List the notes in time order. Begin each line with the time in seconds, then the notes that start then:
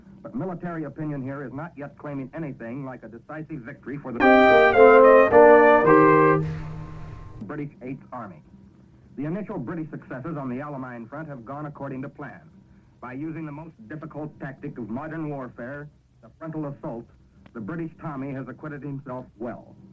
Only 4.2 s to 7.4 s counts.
4.20 C4 G4 D#5 G5
4.50 A#3
4.72 A3 C4 C5 F5
5.03 D#5
5.30 A#3 D4 A#4 D5
5.83 D#3 G4 C5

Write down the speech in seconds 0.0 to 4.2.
But military opinion here is not yet claiming anything like a decisive victory for the